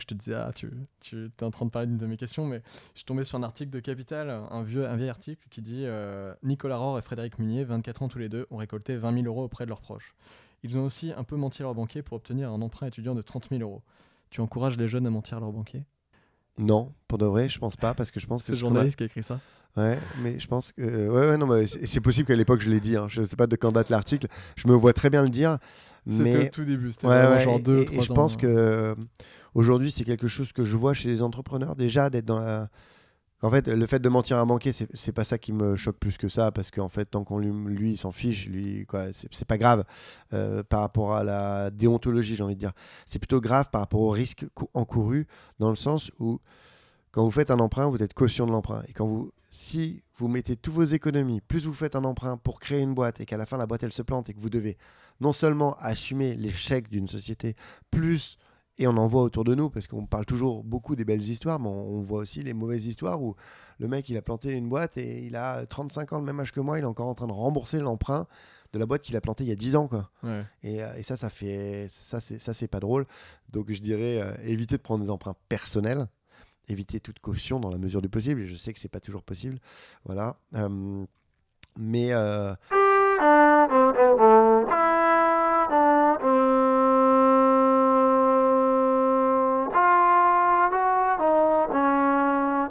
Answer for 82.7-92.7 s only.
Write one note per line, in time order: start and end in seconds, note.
82.71 83.20 G4
83.20 83.69 D4
83.69 83.94 C4
83.95 84.16 B3
84.16 84.66 A3
84.69 85.69 E4
85.69 86.19 D4
86.20 89.70 C4
89.74 90.71 F4
90.71 91.18 F#4
91.18 91.68 D#4
91.71 92.70 C#4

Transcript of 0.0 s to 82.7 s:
que je te disais, ah, tu, tu es en train de parler d'une de mes questions, mais je suis tombé sur un article de Capital, un vieux, un vieil article qui dit euh, Nicolas Rohr et Frédéric Munier, 24 ans tous les deux, ont récolté 20 000 euros auprès de leurs proches. Ils ont aussi un peu menti à leur banquier pour obtenir un emprunt étudiant de 30 000 euros. Tu encourages les jeunes à mentir à leur banquier Non, pour de vrai, je pense pas, parce que je pense que C'est le journaliste qui a écrit ça Ouais, mais je pense que. euh, ouais, ouais, non, mais c'est possible qu'à l'époque je l'ai dit. hein. Je sais pas de quand date l'article. Je me vois très bien le dire. C'était Mais au tout début, c'était Ouais, ouais, genre et- 2 et, 3 et je ans. pense que euh, aujourd'hui c'est quelque chose que je vois chez les entrepreneurs déjà d'être dans la. En fait, le fait de mentir à un banquier, c'est pas ça qui me choque plus que ça, parce qu'en fait, tant qu'on lui, lui s'en fiche, lui, quoi, c'est pas grave euh, par rapport à la déontologie, j'ai envie de dire. C'est plutôt grave par rapport au risque cou- encouru, dans le sens où quand vous faites un emprunt, vous êtes caution de l'emprunt, et quand vous, si vous mettez tous vos économies, plus vous faites un emprunt pour créer une boîte, et qu'à la fin la boîte elle se plante, et que vous devez non seulement assumer l'échec d'une société, plus, et on en voit autour de nous, parce qu'on parle toujours beaucoup des belles histoires, mais on, on voit aussi les mauvaises histoires où le mec il a planté une boîte et il a 35 ans, le même âge que moi, il est encore en train de rembourser l'emprunt de la boîte qu'il a plantée il y a 10 ans. Quoi. Ouais. Et, euh, et ça, ça fait ça, c'est ça, c'est pas drôle. Donc je dirais euh, éviter de prendre des emprunts personnels, éviter toute caution dans la mesure du possible. Et je sais que c'est pas toujours possible, voilà. Euh, mais euh,